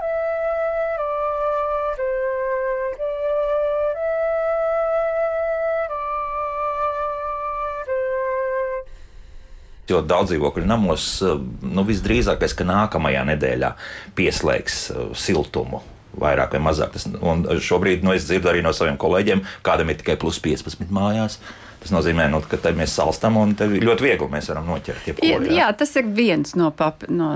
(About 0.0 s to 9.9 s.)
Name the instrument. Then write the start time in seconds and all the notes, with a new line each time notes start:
flute
0.00 E5
0.97 D5
1.97 C5
2.97 D5
3.94 E5
5.88 D5
7.86 C5